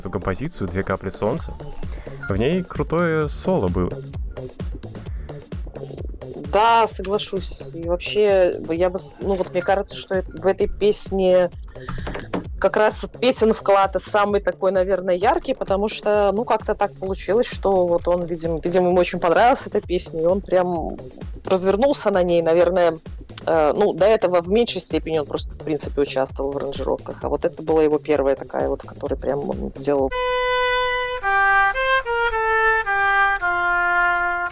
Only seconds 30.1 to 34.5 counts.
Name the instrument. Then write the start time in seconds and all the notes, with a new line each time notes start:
oboe
30.11 B4
31.22 G4
31.74 C5
32.05 A#4
32.31 A4
32.84 G4
33.40 F4